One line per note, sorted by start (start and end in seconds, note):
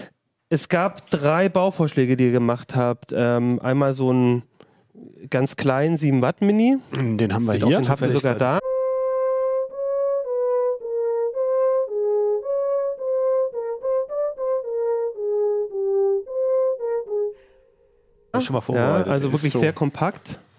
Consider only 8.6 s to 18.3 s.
8.60 9.69 C5
9.70 10.24 C#5
10.24 10.79 B4
10.80 11.33 A#4
11.33 11.87 C5
11.87 12.42 G#4
12.42 12.96 C#5
12.98 13.52 C5
13.52 13.80 A#4
13.81 14.08 C5
14.08 14.35 D5
14.37 14.63 C5
14.63 15.15 A#4
15.15 15.69 G#4
15.69 16.24 G4
16.26 16.79 C5
16.79 17.06 A#4
17.06 17.33 G#4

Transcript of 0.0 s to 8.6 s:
Es gab drei Bauvorschläge, die ihr gemacht habt. Ähm, einmal so ein ganz kleinen 7 Watt Mini. Den haben wir hier. Den habt ihr sogar da.